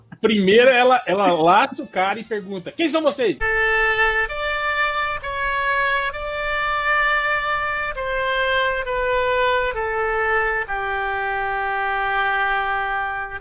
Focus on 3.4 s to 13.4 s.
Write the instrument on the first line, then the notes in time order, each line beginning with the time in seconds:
oboe
3.40 A4
4.28 D5
5.22 C#5
6.13 D5
7.95 C5
8.85 B4
9.74 A4
10.67 G4